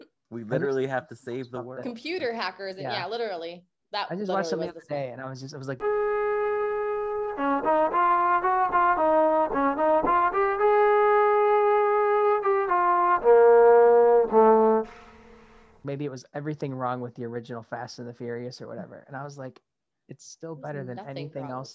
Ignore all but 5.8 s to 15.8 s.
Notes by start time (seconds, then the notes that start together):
5.80 G#4
7.36 C#4
7.64 D#4
7.92 F4
8.42 F#4
8.72 F4
8.97 D#4
9.52 C#4
9.77 D#4
10.05 F4
10.32 G4
10.59 G#4
12.42 G4
12.68 F4
13.21 A#3
14.31 A3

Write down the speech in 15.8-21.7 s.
maybe it was everything wrong with the original Fast and the Furious or whatever, and I was like, it's still There's better than anything else.